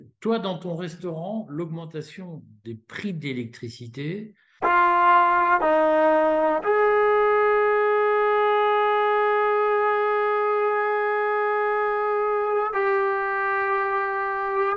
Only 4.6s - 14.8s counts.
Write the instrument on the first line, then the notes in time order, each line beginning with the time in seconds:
trombone
4.63 F4
5.60 D#4
6.63 G#4
12.73 G4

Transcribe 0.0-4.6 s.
toi, dans ton restaurant, l'augmentation des prix d'électricité,